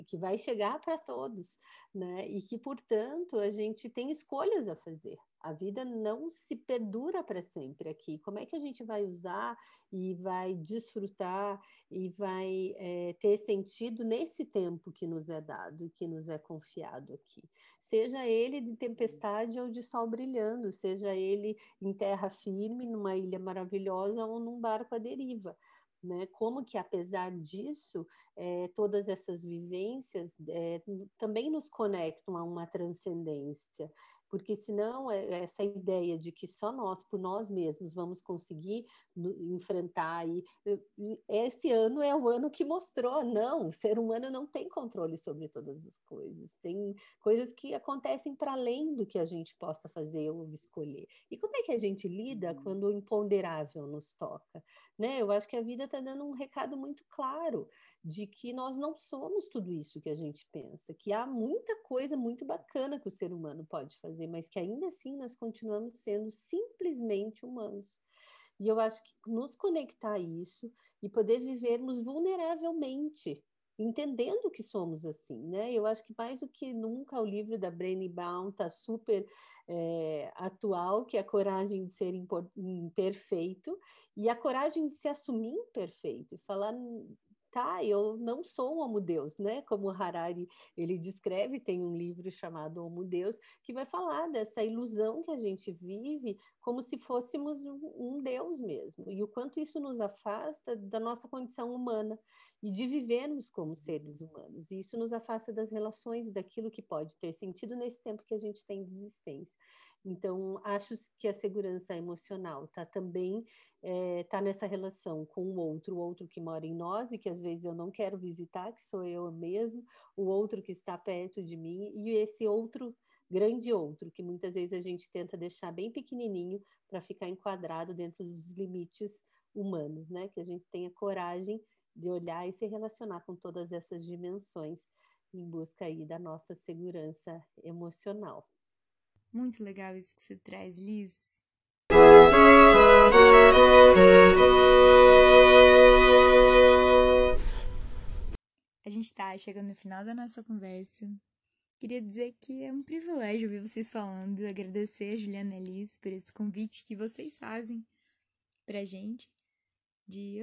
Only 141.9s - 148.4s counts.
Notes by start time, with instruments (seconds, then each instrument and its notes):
141.90 bassoon E3, clarinet B3, viola G#4, violin E5
142.30 bassoon C#4, clarinet G#4, viola C#5
142.72 bassoon G#3, viola B4
143.11 bassoon A#3, clarinet F#4, viola C#5, violin F#5
143.32 violin E5
143.52 bassoon B3, viola B4, violin D#5
143.94 bassoon F#3, viola A#4, violin C#5
144.35 bassoon B3, viola B4, violin D#5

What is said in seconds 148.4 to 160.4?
A gente está chegando no final da nossa conversa. Queria dizer que é um privilégio ouvir vocês falando, agradecer a Juliana e a Liz por esse convite que vocês fazem para a gente de